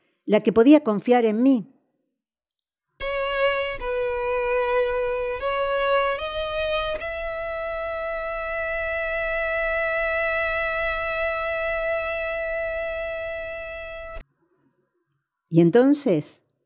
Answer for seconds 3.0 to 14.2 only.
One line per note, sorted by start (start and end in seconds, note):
3.00 3.78 C#5
3.80 5.40 B4
5.40 6.18 C#5
6.18 6.98 D#5
7.00 14.20 E5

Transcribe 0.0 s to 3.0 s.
la que podía confiar en mí.